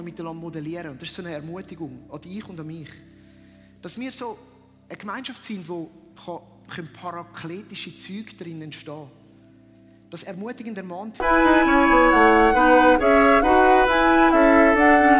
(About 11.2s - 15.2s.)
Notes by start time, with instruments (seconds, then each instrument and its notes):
11.20 bassoon E4, clarinet E4, oboe B4, flute G#5
11.44 bassoon D#4
11.65 bassoon C#4, oboe C#5
11.89 bassoon B3
12.10 bassoon A3, flute F#5
12.53 bassoon B3, clarinet D#4, oboe B4
12.98 bassoon C#4, clarinet G#4, oboe C#5, flute E5
13.41 bassoon D#4, clarinet F#4, oboe B4, flute F#5
13.86 bassoon E4, clarinet E4, flute G#5
14.30 bassoon C#4, oboe A4, flute E5
14.74 bassoon D4, clarinet D4, flute F#5
14.99 clarinet C#4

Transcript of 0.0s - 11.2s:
miteinander modellieren. Und das ist so eine Ermutigung an dich und an mich. Dass wir so eine Gemeinschaft sind, wo kann, parakletische Züge drin entstehen. Dass ermutigend ermahnt